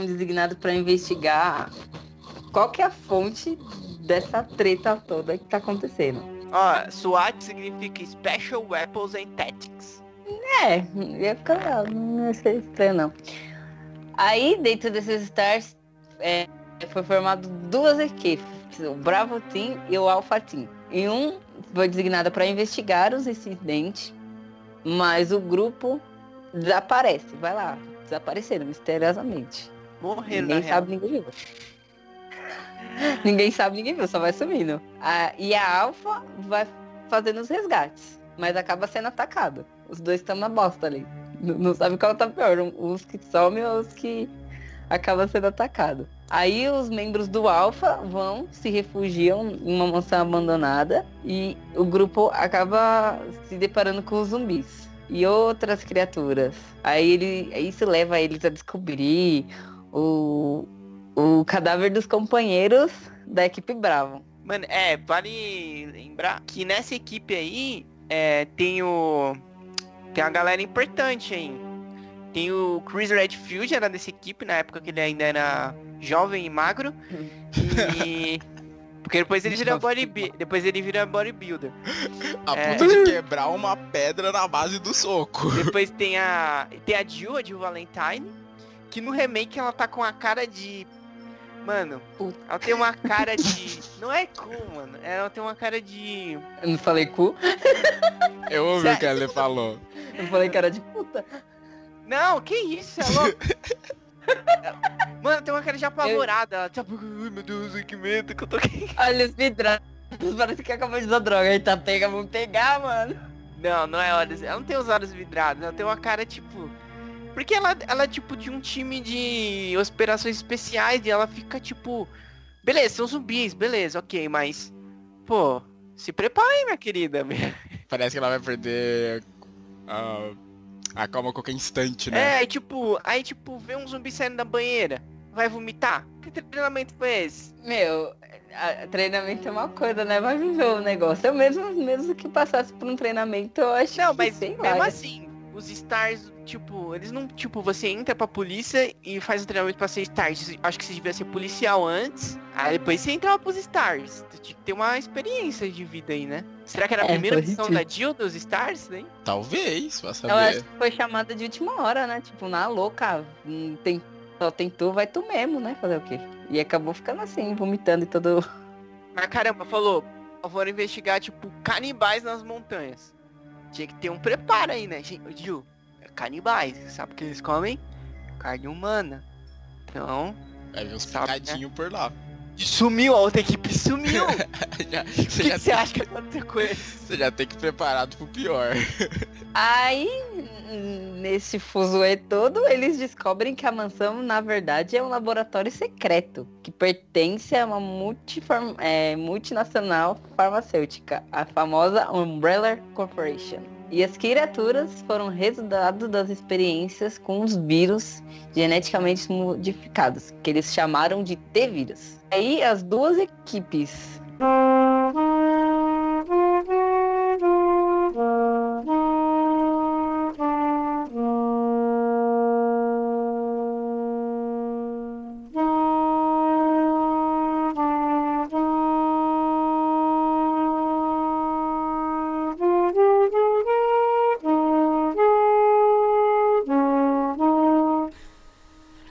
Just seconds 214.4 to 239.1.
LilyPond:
\new Staff \with { instrumentName = "saxophone" } { \time 4/4 \tempo 4 = 81 c'4 dis'4. f'8 fis'4 | f'4 ais4 dis'2 | d'4 ais2.~ | ais2. dis'4~ |
dis'2 d'4 dis'4~ | dis'1~ | dis'8 f'8 g'8 gis'8 ais'4 dis'4 | gis'2 cis'4 dis'4 | }